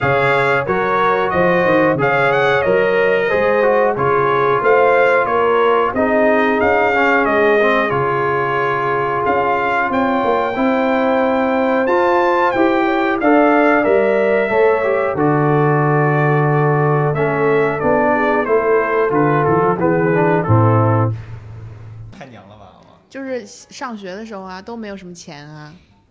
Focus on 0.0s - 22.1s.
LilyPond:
<<
  \new Staff \with { instrumentName = "trumpet" } { \time 4/4 \tempo 4 = 91 f''4 cis''4 dis''4 f''8 fis''8 | dis''2 cis''4 f''4 | cis''4 dis''4 f''4 dis''4 | cis''2 f''4 g''4~ |
g''2 a''4 g''4 | f''4 e''2 d''4~ | d''2 e''4 d''4 | c''4 b'8 a'8 b'4 a'4 | }
  \new Staff \with { instrumentName = "horn" } { \time 4/4 cis''4 ais'4 c''4 cis''4~ | cis''4 c''4 gis'4 c''4 | ais'4 gis'2.~ | gis'2. cis''4 |
c''2.~ c''8 cis''8 | d''2 cis''4 a'4~ | a'2.~ a'8 gis'8 | a'2 gis'4 e'4 | }
  \new Staff \with { instrumentName = "trombone" } { \time 4/4 gis'4 fis'2 gis'4 | ais'4 gis'8 fis'8 f'2~ | f'4 dis'4. cis'4 c'8 | f'1 |
e'2 f'4 g'4 | a'4 ais'4 a'8 g'8 fis'4~ | fis'2 cis'4 d'4 | e'4 f'4 b8 d'8 c'4 | }
  \new Staff \with { instrumentName = "tuba" } { \time 4/4 cis4 fis4 f8 dis8 cis4 | fis4 gis4 cis4 a4 | ais4 c'4 cis'4 gis4 | cis2 cis'4 c'8 ais8 |
c'2 f'4 e'4 | d'4 g4 a4 d4~ | d2 a4 b4 | a4 d8 e16 f16 e4 a,4 | }
>>